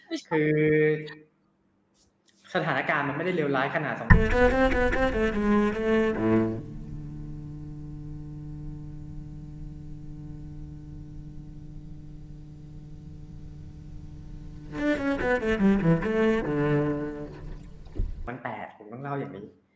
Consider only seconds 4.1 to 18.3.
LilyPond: \new Staff \with { instrumentName = "cello" } { \time 4/4 \tempo 4 = 146 a8 b8 c'8 b8 c'8 a8 gis4 | a4 a,4 d2~ | d1~ | d1~ |
d1~ | d1~ | d2 d'8 cis'8 b8 a8 | g8 e8 a4 d2 | }